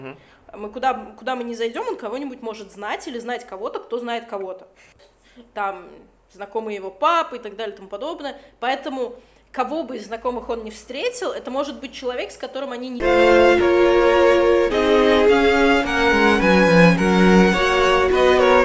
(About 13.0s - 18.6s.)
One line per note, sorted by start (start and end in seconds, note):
13.00 13.57 A3
13.00 14.70 F4
13.00 13.57 C5
13.00 13.60 F5
13.58 14.71 A#3
13.58 14.69 A#4
13.58 14.70 C#5
14.69 15.27 C4
14.69 15.26 D#4
14.69 15.82 G#4
14.69 15.27 D#5
15.28 15.84 C#4
15.28 17.56 C#4
15.28 15.85 F5
15.84 16.12 A#3
15.84 16.37 A#4
15.84 16.41 F#5
16.12 16.40 G#3
16.37 16.67 F#3
16.37 16.94 B4
16.37 16.97 G#5
16.67 16.95 F3
16.97 17.52 F#3
16.97 17.52 A#4
16.97 18.10 F#5
17.52 18.09 A#3
17.52 18.65 F#4
17.52 18.09 C#5
18.11 18.65 B3
18.11 18.38 B4
18.11 18.39 D#5
18.38 18.65 A#4
18.38 18.65 C#5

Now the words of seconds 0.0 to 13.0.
Угу. Мы куда, куда мы не зайдем, он кого-нибудь может знать или знать кого-то, кто знает кого-то. Там знакомые его папы и так далее и тому подобное. Поэтому кого бы из знакомых он не встретил, это может быть человек, с которым они не